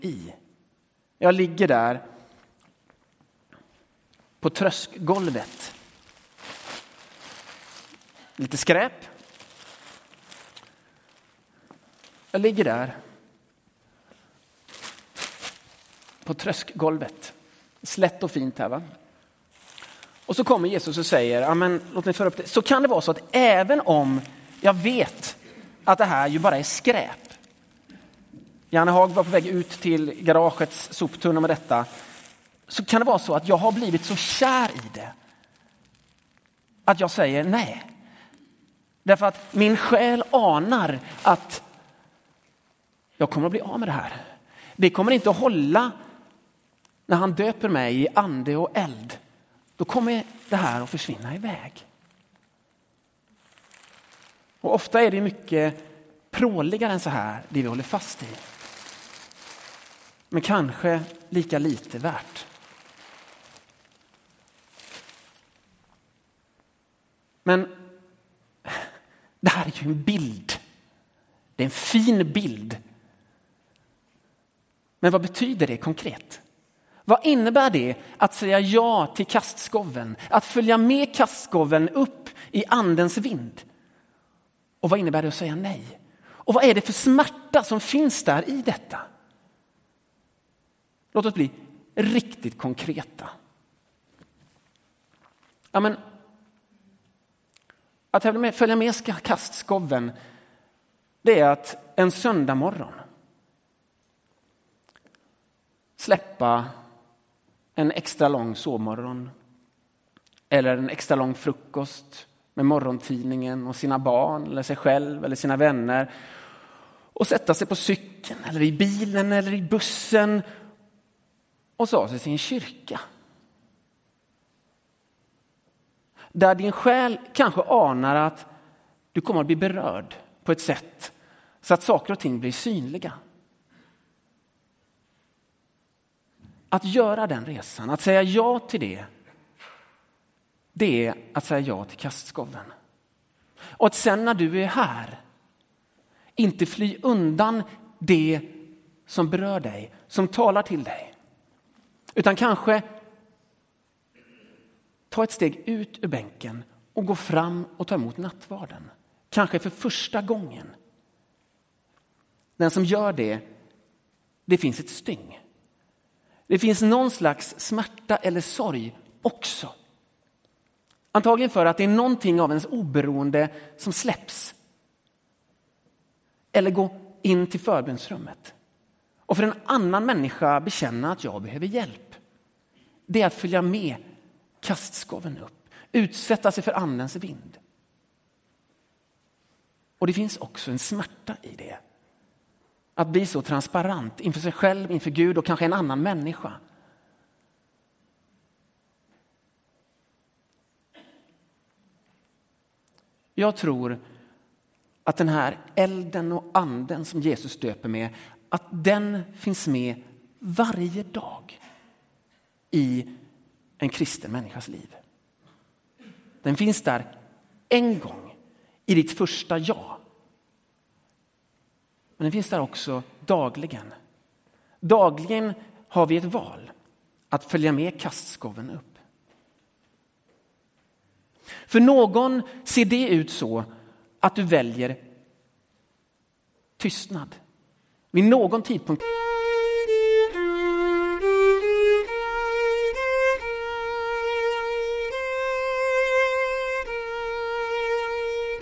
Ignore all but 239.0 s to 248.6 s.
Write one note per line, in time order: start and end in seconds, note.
239.00 239.86 A#4
239.86 240.30 A4
240.33 241.20 F4
241.20 241.60 G4
241.60 242.04 G#4
242.06 242.93 A#4
242.94 243.38 C5
243.40 245.11 A#4
245.11 246.85 C5
246.85 248.59 A#4